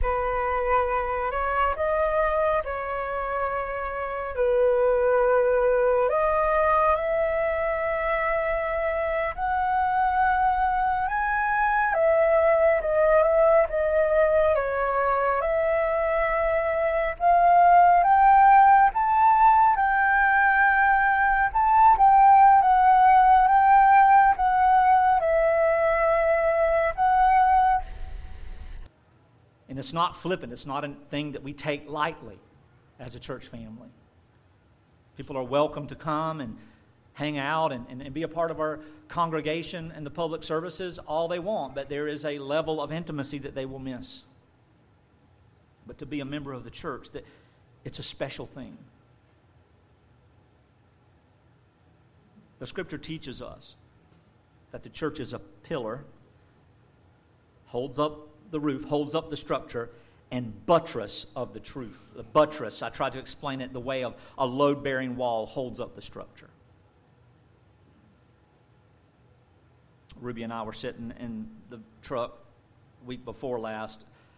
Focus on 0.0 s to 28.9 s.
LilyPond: \new Staff \with { instrumentName = "flute" } { \time 4/4 \tempo 4 = 69 b'4. cis''8 dis''4 cis''4~ | cis''4 b'2 dis''4 | e''2~ e''8. fis''4~ fis''16~ | fis''8. gis''4 e''4 dis''8 e''8 dis''16~ |
dis''8. cis''4 e''2 f''16~ | f''8. g''4 a''4 g''4~ g''16~ | g''8. a''8 g''8. fis''4 g''4 | fis''4 e''2 fis''4 | }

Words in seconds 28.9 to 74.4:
And it's not flippant, it's not a thing that we take lightly as a church family. People are welcome to come and hang out and, and, and, be a part of our congregation and the public services all they want, but there is a level of intimacy that they will miss. But to be a member of the church, that it's a special thing. The scripture teaches us that the church is a pillar, holds up the roof, holds up the structure, and buttress of the truth. The buttress, I tried to explain it the way of a load bearing wall holds up the structure. Ruby and I were sitting in the truck week before last,